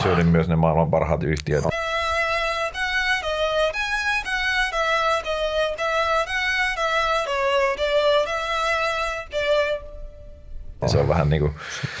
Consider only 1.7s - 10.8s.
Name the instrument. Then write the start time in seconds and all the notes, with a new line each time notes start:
violin
1.70 E5
2.74 F#5
3.22 D#5
3.73 G#5
4.24 F#5
4.72 E5
5.24 D#5
5.77 E5
6.26 F#5
6.76 E5
7.26 C#5
7.77 D5
8.26 E5
9.32 D5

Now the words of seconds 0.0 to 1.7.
syönyt myös ne maailman parhaat yhtiöt, oh.